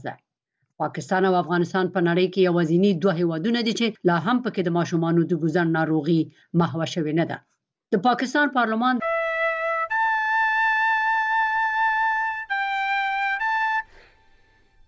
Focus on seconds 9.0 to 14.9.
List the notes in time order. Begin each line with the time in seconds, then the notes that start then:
9.00 E5
9.89 A5
12.49 G5
13.39 A5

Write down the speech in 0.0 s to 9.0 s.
ده. پاکستان او افغانستان په نړۍ کې یوازینی دوه هیوادونه دي چې لا هم پکې د ماشومان د ګوزن ناروغي محو شوی نه ده. د پاکستان پارلمان